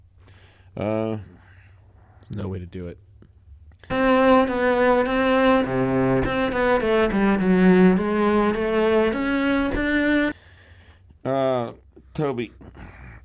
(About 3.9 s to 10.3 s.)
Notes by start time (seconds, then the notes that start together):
3.90 C4
4.47 B3
5.06 C4
5.64 C3
6.25 C4
6.52 B3
6.80 A3
7.12 G3
7.39 F#3
7.97 G#3
8.54 A3
9.12 C#4
9.75 D4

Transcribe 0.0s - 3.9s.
Uh, No way to do it.